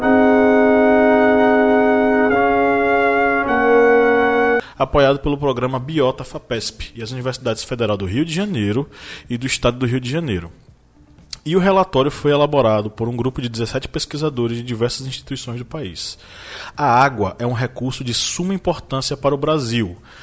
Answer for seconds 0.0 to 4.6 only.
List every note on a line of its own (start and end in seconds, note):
0.00 2.29 C4
0.00 2.31 D#4
0.00 3.46 G#4
0.00 2.30 F#5
2.29 3.44 C#4
2.29 4.60 C#4
2.29 3.45 F5
3.46 4.60 A#3
3.46 4.60 A#4
3.46 4.60 F#5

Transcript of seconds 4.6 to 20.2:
apoiado pelo programa Biota FAPESP e as Universidades Federal do Rio de Janeiro e do Estado do Rio de Janeiro. E o relatório foi elaborado por um grupo de 17 pesquisadores de diversas instituições do país. A água é um recurso de suma importância para o Brasil,